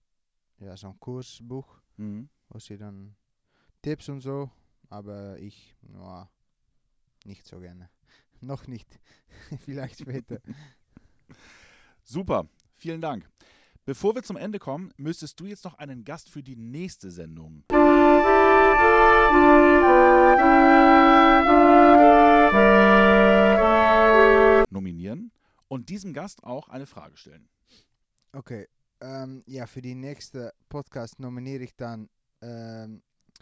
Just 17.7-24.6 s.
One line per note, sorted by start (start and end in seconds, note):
17.70 18.22 D4
17.70 18.22 F4
17.70 20.37 D5
17.70 19.81 A5
18.22 18.76 E4
18.22 18.76 G4
18.77 19.29 F4
18.77 19.31 A4
19.29 19.83 D4
19.29 20.38 F4
19.81 20.36 B3
19.81 21.42 G5
20.36 21.43 C#4
20.36 21.45 E4
20.36 21.97 E5
21.43 22.51 D4
21.43 21.98 F4
21.43 22.50 F5
21.98 22.52 A4
21.98 23.55 D5
22.51 23.58 G3
22.51 23.58 A#4
22.51 24.65 E5
23.55 24.65 A3
23.55 24.11 A4
23.55 24.63 C#5
24.13 24.65 G4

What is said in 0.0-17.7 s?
ja, so ein Kursbuch, Hm. wo sie dann Tipps und so, aber ich, ja, nicht so gerne. Noch nicht. Vielleicht später. Super, vielen Dank. Bevor wir zum Ende kommen, müsstest du jetzt noch einen Gast für die nächste Sendung